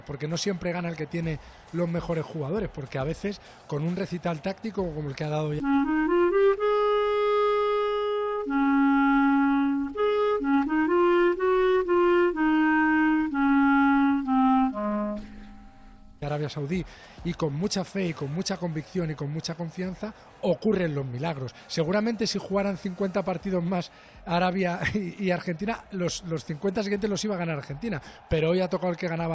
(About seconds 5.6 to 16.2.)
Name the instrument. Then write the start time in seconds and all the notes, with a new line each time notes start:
clarinet
5.60 C#4
5.84 D#4
6.06 F4
6.30 G4
6.57 G#4
8.46 C#4
9.94 G#4
10.40 C#4
10.66 D#4
10.87 F4
11.36 F#4
11.84 F4
12.32 D#4
13.29 C#4
14.23 C4
14.70 G#3